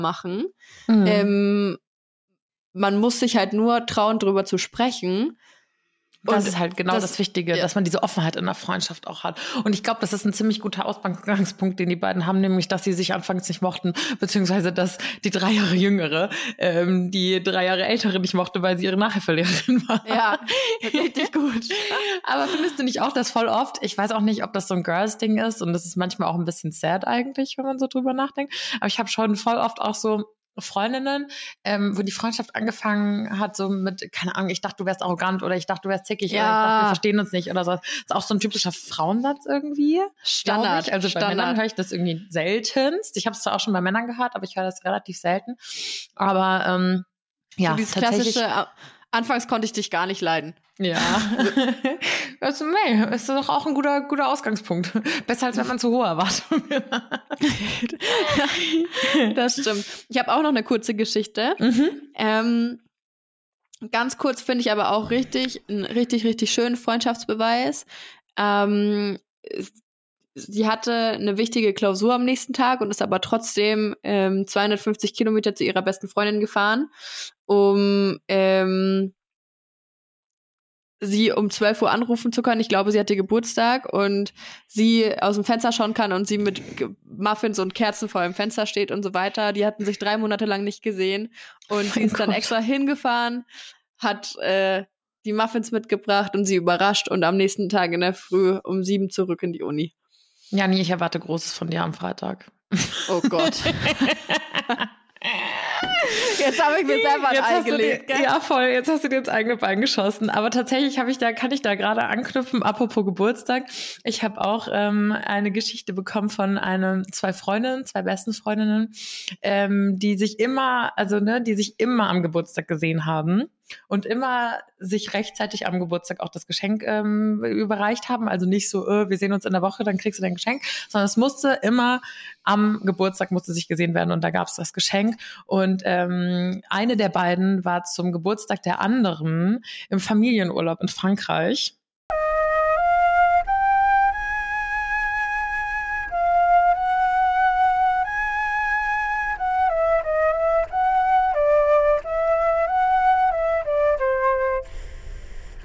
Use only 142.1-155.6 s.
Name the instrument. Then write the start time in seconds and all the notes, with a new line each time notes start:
flute
142.10 D#5
142.76 F5
143.46 G5
144.11 G#5
146.10 F5
146.74 F#5
148.04 G#5
149.37 F#5
149.69 E5
150.03 D#5
150.32 E5
150.70 F#5
151.34 D5
152.04 E5
152.67 F#5
153.31 E5
153.64 D5
153.98 C5